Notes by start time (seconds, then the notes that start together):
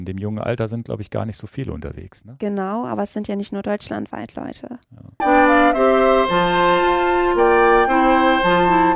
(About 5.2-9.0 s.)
5.20 B3 D4 D5 G5
5.47 F5
5.72 C4 G4 C5 E5
6.28 F3 F4 A5
6.81 F4
7.35 A#3 D5 G5
7.86 C4 E4 C5
8.43 F3 F4 A5
8.67 E4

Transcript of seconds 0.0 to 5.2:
In dem jungen Alter sind, glaube ich, gar nicht so viele unterwegs. Ne? Genau, aber es sind ja nicht nur deutschlandweit Leute. Ja.